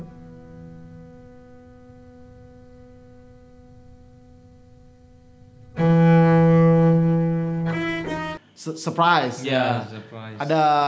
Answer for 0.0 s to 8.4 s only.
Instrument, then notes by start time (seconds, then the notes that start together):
double bass
0.00 B3
5.78 E3
7.72 E4
8.06 D#4